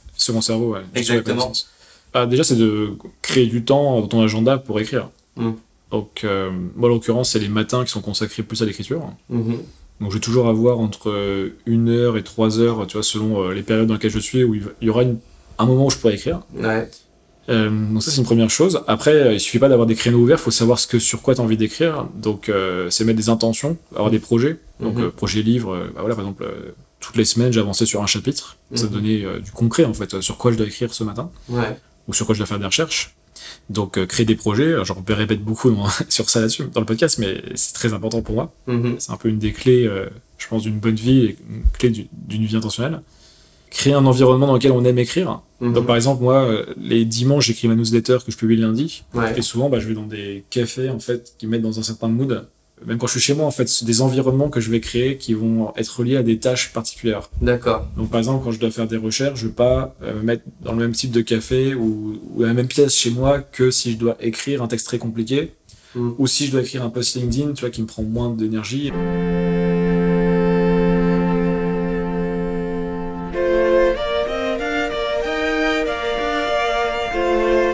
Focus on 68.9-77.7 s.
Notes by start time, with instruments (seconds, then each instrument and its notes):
68.90 cello F3, viola C4, violin A4 F5
73.32 cello A3, viola F4, violin C5
73.94 cello A#3, viola A#4, violin D5
74.26 cello C4, violin D#5
74.59 cello D4, violin F5
74.89 cello A#3, violin D5
75.21 cello D#4, violin D#5 G5
75.84 cello A#3, violin D5 F5
76.19 cello D4
76.48 cello A#3
77.11 cello A3, viola F4, violin C5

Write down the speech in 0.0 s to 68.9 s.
Second cerveau, ouais. Exactement. Ah, déjà, c'est de créer du temps dans ton agenda pour écrire. Mm. Donc, euh, moi, en l'occurrence, c'est les matins qui sont consacrés plus à l'écriture. Mhm. Donc je vais toujours avoir entre euh, une heure et trois heures, tu vois, selon euh, les périodes dans lesquelles je suis, où il y aura une- un moment où je pourrai écrire. Ouais. Euh, donc ça c'est une première chose. Après, euh, il suffit pas d'avoir des créneaux ouverts, faut savoir ce que sur quoi tu as envie d'écrire. Donc euh, c'est mettre des intentions, avoir des projets. Donc Mhm. euh, projet livre, bah voilà par exemple toutes les semaines j'avançais sur un chapitre, ça Mhm. donnait du concret en fait sur quoi je dois écrire ce matin Ouais. ou sur quoi je dois faire des recherches. Donc créer des projets, Alors, je répète beaucoup dans- sur ça là-dessus dans le podcast, mais c'est très important pour moi. Mhm. C'est un peu une des clés, je pense, d'une bonne vie et une clé du- d'une vie intentionnelle. Créer un environnement dans lequel on aime écrire. Mhm. Donc, par exemple, moi, euh, les dimanches, j'écris ma newsletter que je publie le lundi. Ouais. Et souvent, bah, je vais dans des cafés, en fait, qui me mettent dans un certain mood. Même quand je suis chez moi, en fait, c'est des environnements que je vais créer qui vont être liés à des tâches particulières. D'accord. Donc, par exemple, quand je dois faire des recherches, je vais pas euh, me mettre dans le même type de café ou, la même pièce chez moi que si je dois écrire un texte très compliqué. Mhm. Ou si je dois écrire un post LinkedIn, tu vois, qui me prend moins d'énergie,